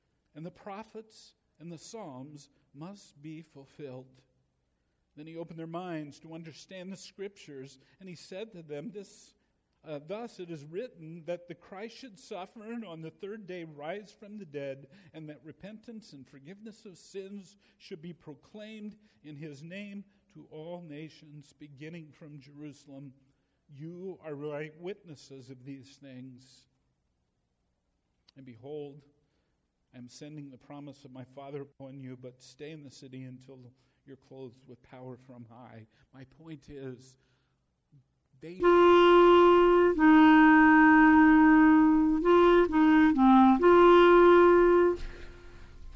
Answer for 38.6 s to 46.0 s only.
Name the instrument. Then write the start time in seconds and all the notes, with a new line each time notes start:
clarinet
38.60 F4
39.94 D#4
42.21 F4
42.68 D#4
43.13 C4
43.59 F4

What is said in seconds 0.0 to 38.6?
and the prophets and the Psalms must be fulfilled. Then he opened their minds to understand the scriptures, and he said to them, This uh, thus it is written that the Christ should suffer and on the third day rise from the dead, and that repentance and forgiveness of sins should be proclaimed in his name to all nations, beginning from Jerusalem. You are right witnesses of these things. And behold, I am sending the promise of my Father upon you, but stay in the city until you're clothed with power from high. My point is, they